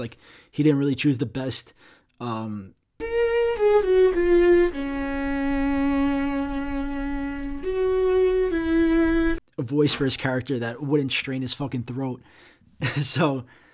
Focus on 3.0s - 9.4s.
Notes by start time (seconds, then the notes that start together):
3.00 A#4
3.57 G#4
3.83 F#4
4.14 F4
4.72 C#4
7.63 F#4
8.50 E4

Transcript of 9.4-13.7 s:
voice for his character that wouldn't strain his fucking throat. so